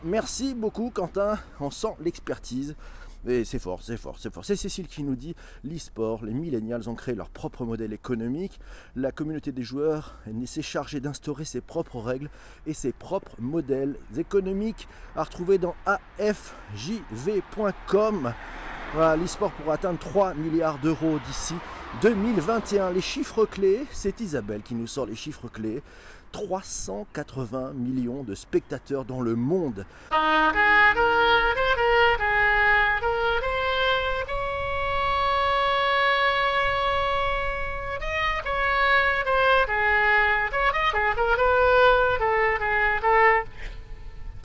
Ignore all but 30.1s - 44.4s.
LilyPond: \new Staff \with { instrumentName = "oboe" } { \time 4/4 \tempo 4 = 144 dis'4 gis'4 ais'4. c''8 | ais'4 gis'2 ais'4 | c''2 cis''2~ | cis''1~ |
cis''2. dis''4 | cis''2 c''4 gis'4~ | gis'4 cis''8 dis''8 gis'8 ais'8 b'4~ | b'4 a'4 gis'4 a'4 | }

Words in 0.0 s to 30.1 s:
Merci beaucoup Quentin, on sent l'expertise. Et c'est fort, c'est fort, c'est fort. C'est Cécile qui nous dit l'e-sport, les millennials ont créé leur propre modèle économique. La communauté des joueurs s'est chargée d'instaurer ses propres règles et ses propres modèles économiques à retrouver dans afjv.com. Voilà, l'e-sport pourra atteindre 3 milliards d'euros d'ici 2021. Les chiffres clés, c'est Isabelle qui nous sort les chiffres clés. 380 millions de spectateurs dans le monde,